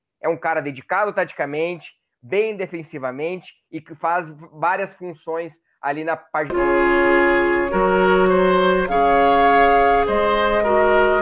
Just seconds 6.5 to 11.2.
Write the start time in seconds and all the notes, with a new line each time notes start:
6.50 C#3 F4 C#5
6.57 G#4
7.69 F#3 F#4 A#4
8.28 C5
8.87 C#3 G#4 C#5 F5
10.06 G#3 C5 D#5
10.63 F#4 A#4